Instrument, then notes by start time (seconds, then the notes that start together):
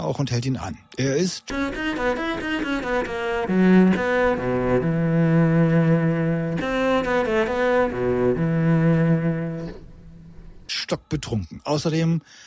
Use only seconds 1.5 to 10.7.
cello
1.50 C#4
1.75 D#4
1.97 B3
2.16 E4
2.40 D#4
2.63 C#4
2.83 B3
3.05 A#3
3.48 F#3
3.96 B3
4.37 B2
4.80 E3
6.61 C4
7.04 B3
7.25 A3
7.47 B3
7.92 B2
8.35 E3